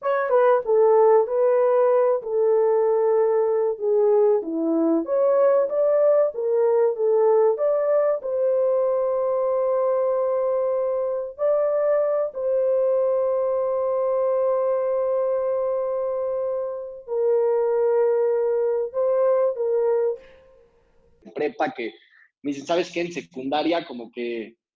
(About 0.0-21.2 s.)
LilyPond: \new Staff \with { instrumentName = "horn" } { \time 4/4 \tempo 4 = 95 cis''8 b'8 a'4 b'4. a'8~ | a'2 gis'4 e'4 | cis''4 d''4 ais'4 a'4 | d''4 c''2.~ |
c''2 d''4. c''8~ | c''1~ | c''2. ais'4~ | ais'2 c''4 ais'4 | }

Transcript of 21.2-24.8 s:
prepa que me dicen, ¿sabes qué? En secundaria como que